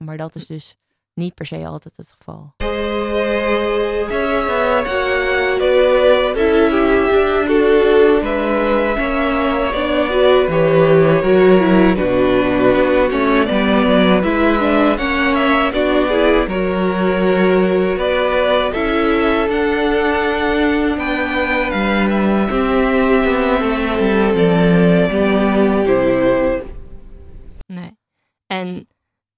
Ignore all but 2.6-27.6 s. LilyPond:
<<
  \new Staff \with { instrumentName = "violin" } { \time 4/4 \tempo 4 = 80 dis''2 e''4 fis''4 | d''4 e''4. a'4 e''8~ | e''4. d''4 cis''4.~ | cis''8 b'4. cis''8 d''4 e''8~ |
e''8 fis''8 e''8 d''4 cis''4.~ | cis''8 d''4 e''4 fis''4.~ | fis''8 g''4 f''8 e''2~ | e''4 d''2 c''4 | }
  \new Staff \with { instrumentName = "violin" } { \time 4/4 c''2 cis''2 | b'4 a'8 g'4 fis'4 b'8~ | b'8 cis''4. b'4. ais'8~ | ais'8 fis'2 b'4.~ |
b'8 cis''4 fis'8 gis'8 ais'4.~ | ais'8 b'4 a'2~ a'8~ | a'8 b'2 g'4. | a'2 g'2 | }
  \new Staff \with { instrumentName = "viola" } { \time 4/4 gis'2. fis'4~ | fis'4 e'4 d'2~ | d'8 cis'4 d'8 fis'8 g'4 fis'8 | e'8 d'4. cis'8 b4 e'8 |
d'8 cis'4 d'8 e'8 fis'4.~ | fis'4. e'4 d'4.~ | d'2~ d'8 c'4.~ | c'2 b4 e'4 | }
  \new Staff \with { instrumentName = "cello" } { \time 4/4 gis2 cis'8 b8 ais4 | b4 cis'4 d'4. gis8~ | gis8 ais4 b4 e4 fis8~ | fis8 b,4 b8 a8 g8 fis8 gis8~ |
gis8 ais4 b4 fis4.~ | fis8 b4 cis'4 d'4.~ | d'8 b4 g4 c'4 b8 | a8 g8 f4 g4 c4 | }
>>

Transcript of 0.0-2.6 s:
Maar dat is dus niet per se altijd het geval.